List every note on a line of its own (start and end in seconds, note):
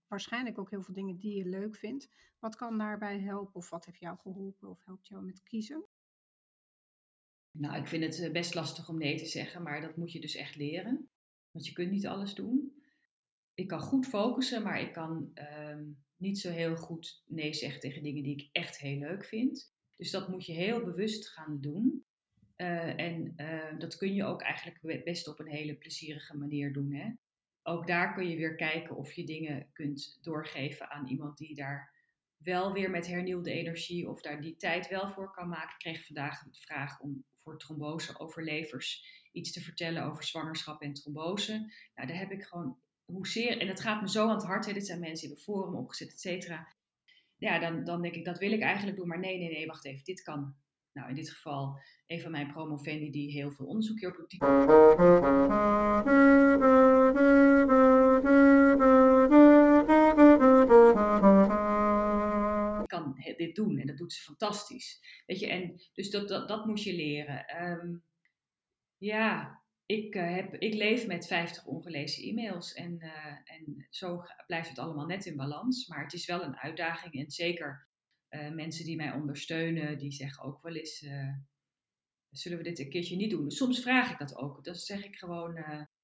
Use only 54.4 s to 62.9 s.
54.41 54.67 C#3
54.67 54.94 D#3
54.97 55.21 F3
55.21 55.48 C#3
55.48 56.02 G#3
56.04 56.59 C#4
56.59 57.13 C4
57.13 57.67 C#4
57.67 58.21 C4
58.23 58.77 C#4
58.78 59.29 C4
59.29 59.83 D4
59.87 60.14 D#4
60.15 60.39 D4
60.39 60.66 C4
60.68 60.94 A#3
60.94 61.20 G#3
61.20 61.47 G3
61.47 62.84 G#3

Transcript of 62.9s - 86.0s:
kan dit doen en dat doet ze fantastisch. Weet je, en dus dat, dat, dat moet je leren. Um, ja, ik, uh, heb, ik leef met 50 ongelezen e-mails en, uh, en zo blijft het allemaal net in balans. Maar het is wel een uitdaging en zeker mensen die mij ondersteunen, die zeggen ook wel eens, uh, zullen we dit een keertje niet doen? Dus soms vraag ik dat ook. Dan zeg ik gewoon, uh,